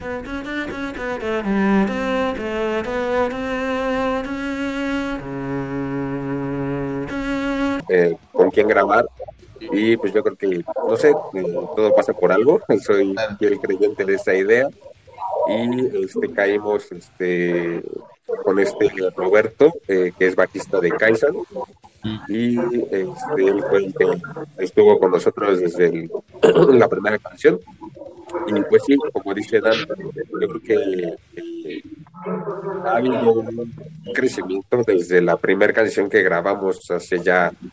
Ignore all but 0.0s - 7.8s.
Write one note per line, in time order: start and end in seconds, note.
0.01 0.24 B3
0.25 0.45 C#4
0.45 0.69 D4
0.70 0.94 C#4
0.97 1.20 B3
1.20 1.44 A3
1.44 1.87 G3
1.87 2.35 C4
2.37 2.84 A3
2.84 3.31 B3
3.31 4.24 C4
4.24 5.19 C#4
5.19 7.08 C#3
7.09 7.80 C#4